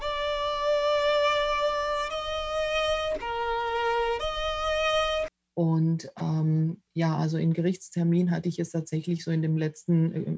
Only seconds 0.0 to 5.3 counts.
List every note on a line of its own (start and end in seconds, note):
0.00 2.10 D5
2.10 3.15 D#5
3.20 4.19 A#4
4.19 5.24 D#5